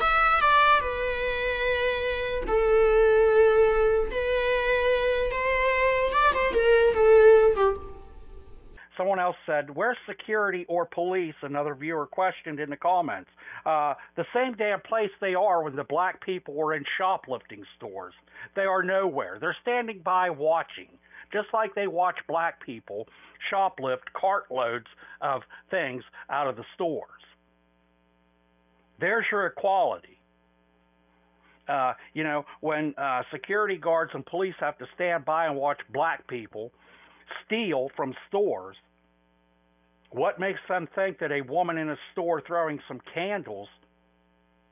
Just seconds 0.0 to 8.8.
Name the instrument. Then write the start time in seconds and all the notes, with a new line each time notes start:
viola
0.00 E5
0.40 D5
0.80 B4
2.47 A4
4.11 B4
5.31 C5
6.12 D5
6.34 C5
6.53 A#4
6.94 A4
7.55 G4